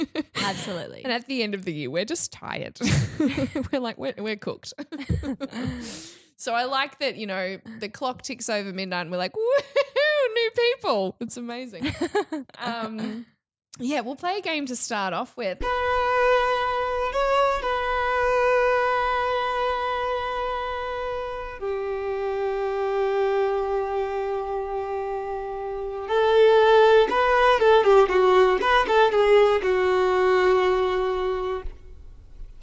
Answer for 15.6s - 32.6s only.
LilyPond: \new Staff \with { instrumentName = "violin" } { \time 4/4 \tempo 4 = 120 b'2. cis''4 | b'1~ | b'1 | g'1~ |
g'1~ | g'4 a'2 b'4 | a'8 g'8 fis'4 b'8 a'8 gis'4 | fis'1 | }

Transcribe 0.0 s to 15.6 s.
Absolutely. and at the end of the year, we're just tired. we're like we're we're cooked. so I like that you know the clock ticks over midnight, and we're like, woohoo, new people. It's amazing. Um, yeah, we'll play a game to start off with.